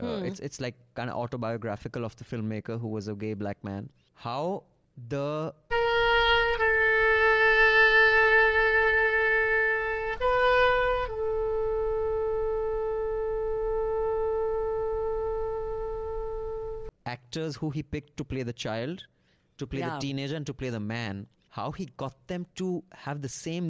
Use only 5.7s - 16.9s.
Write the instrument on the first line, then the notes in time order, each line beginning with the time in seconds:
oboe
5.70 A#4
6.58 A4
10.20 B4
11.08 A4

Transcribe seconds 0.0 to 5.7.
Uh, Hmm. it's it's like kind of autobiographical of the filmmaker who was a gay black man. How the